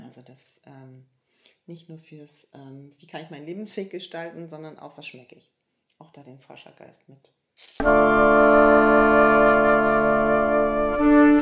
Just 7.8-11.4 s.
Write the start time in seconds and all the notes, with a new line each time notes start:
7.80 D3 A3 F4 D5
10.97 D4 A4